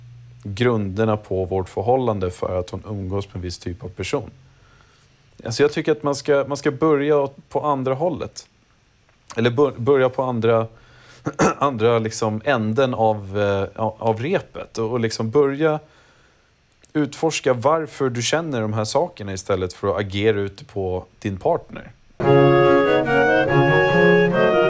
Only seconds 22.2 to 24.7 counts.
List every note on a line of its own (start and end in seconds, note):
22.20 22.64 C#3
22.20 22.83 F4
22.20 23.03 G#4
22.20 23.03 C#5
22.64 22.85 C#4
22.85 23.03 B3
22.85 23.06 D#4
23.03 23.45 A#3
23.03 23.24 C#4
23.03 23.24 A#4
23.03 23.45 F#5
23.24 23.45 D#4
23.24 23.46 C5
23.46 23.68 C#3
23.46 23.69 F4
23.46 24.30 C#5
23.46 24.31 G#5
23.68 23.89 D#3
23.68 23.89 F#4
23.89 24.31 F3
23.89 24.31 G#4
24.30 24.69 F#3
24.30 24.52 A3
24.30 24.51 C5
24.30 24.69 D#5
24.52 24.61 F4
24.52 24.69 A#4
24.61 24.69 F#4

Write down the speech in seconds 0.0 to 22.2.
grunderna på vårt förhållande för att hon umgås med en viss typ av person. Alltså jag tycker att man ska, man ska börja på andra hållet. Eller bör, börja på andra, andra liksom änden av, eh, av repet. Och, och liksom börja utforska varför du känner de här sakerna istället för att agera ute på din partner.